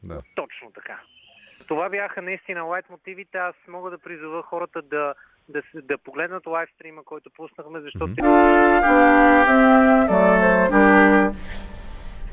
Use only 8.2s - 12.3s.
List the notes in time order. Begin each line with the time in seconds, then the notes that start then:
8.20 D4 F4 A4 F5
8.81 B3 D4 G4
9.45 C4 E5
10.07 F#3 A3 A4 D5
10.40 C5
10.68 G3 D4 G4 A#4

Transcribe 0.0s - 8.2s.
Да. Точно така. Това бяха наистина лайт мотивите. Аз мога да призова хората да, да, да погледнат лайвстрима, който пуснахме, защото mm-hmm.